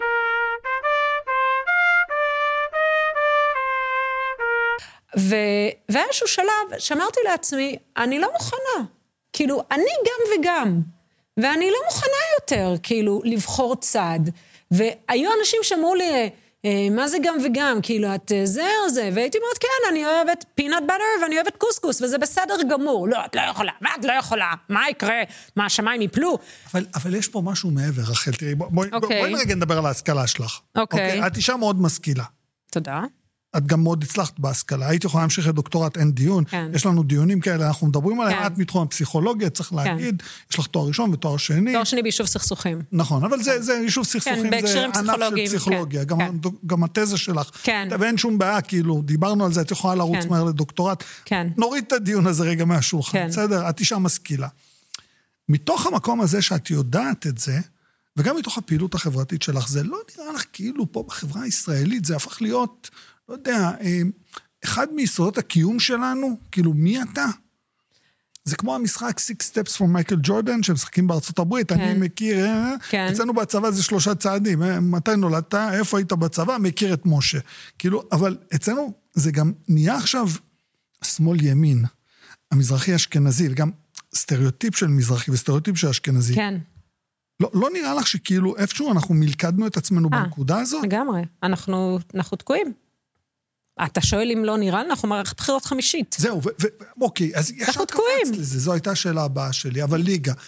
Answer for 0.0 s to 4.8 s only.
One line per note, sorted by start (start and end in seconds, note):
0.00 0.61 A#4
0.64 0.82 C5
0.82 1.24 D5
1.26 1.66 C5
1.66 2.08 F5
2.09 2.72 D5
2.72 3.14 D#5
3.14 3.54 D5
3.54 4.38 C5
4.38 4.79 A#4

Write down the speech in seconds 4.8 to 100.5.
ו... והיה איזשהו שלב שאמרתי לעצמי, אני לא מוכנה. כאילו, אני גם וגם, ואני לא מוכנה יותר, כאילו, לבחור צד. והיו אנשים שאמרו לי, אה, מה זה גם וגם? כאילו, את אה, זה או זה? והייתי אומרת, כן, אני אוהבת פינאט באטר ואני אוהבת קוסקוס, וזה בסדר גמור. לא, את לא יכולה, ואת לא יכולה, מה יקרה? מה, השמיים יפלו? אבל, אבל יש פה משהו מעבר, רחל, תראי, בואי בוא, אוקיי. בוא רגע נדבר על ההשכלה שלך. אוקיי. את אישה מאוד משכילה. תודה. את גם מאוד הצלחת בהשכלה. היית יכולה להמשיך לדוקטורט, אין דיון. כן. יש לנו דיונים כאלה, אנחנו מדברים עליהם, כן. את מתחום הפסיכולוגיה, צריך להגיד, יש לך תואר ראשון ותואר שני. תואר שני ביישוב סכסוכים. נכון, אבל זה, זה יישוב סכסוכים, זה בהקשרים ענף של פסיכולוגיים, פסיכולוגיה, כן, גם, כן. גם התזה שלך. כן. ואין שום בעיה, כאילו, דיברנו על זה, את יכולה לרוץ כן. מהר לדוקטורט. כן. נוריד את הדיון הזה רגע מהשולחן, כן. בסדר? את אישה משכילה. מתוך המקום הזה שאת יודעת את זה, וגם מתוך הפעילות החברתית שלך, זה לא נראה לך כאילו פה בחברה הישראלית זה הפך להיות, לא יודע, אה, אחד מיסודות הקיום שלנו, כאילו, מי אתה? זה כמו המשחק Six Steps from מייקל ג'ורדן, שמשחקים בארצות הברית, אני כן. מכיר, אה, כן. אצלנו בצבא זה שלושה צעדים, אה, מתי נולדת, איפה היית בצבא, מכיר את משה. כאילו, אבל אצלנו זה גם נהיה עכשיו שמאל-ימין, המזרחי-אשכנזי, וגם סטריאוטיפ של מזרחי וסטריאוטיפ של אשכנזי. כן, לא, לא נראה לך שכאילו איפשהו אנחנו מלכדנו את עצמנו אה, בנקודה הזאת? לגמרי. אנחנו, אנחנו תקועים. אתה שואל אם לא נראה? אנחנו מערכת בחירות חמישית. זהו, ו- ו- אוקיי, אז ישר. קפצת לזה, זו הייתה השאלה הבאה שלי, אבל ליגה,